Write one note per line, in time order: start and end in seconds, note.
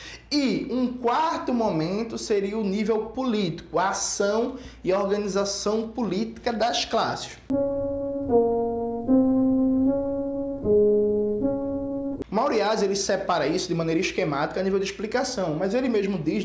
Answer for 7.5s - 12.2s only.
7.50 8.28 C#4
8.28 9.06 A#3
9.07 9.84 C4
9.84 10.62 C#4
10.63 11.40 G#3
11.40 12.18 C#4